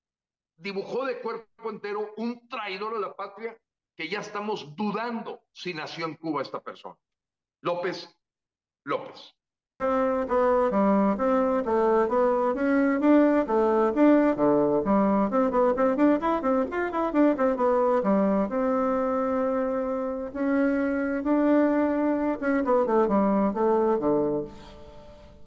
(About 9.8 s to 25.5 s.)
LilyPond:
\new Staff \with { instrumentName = "bassoon" } { \time 4/4 \tempo 4 = 131 c'4 b4 g4 c'4 | a4 b4 cis'4 d'4 | a4 d'4 d4 g4 | c'8 b8 c'8 d'8 e'8 c'8 f'8 e'8 |
d'8 c'8 b4 g4 c'4~ | c'2. cis'4~ | cis'4 d'2~ d'8 cis'8 | b8 a8 g4 a4 d4 | }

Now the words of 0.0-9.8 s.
dibujó de cuerpo entero un traidor a la patria que ya estamos dudando si nació en Cuba esta persona. López, López.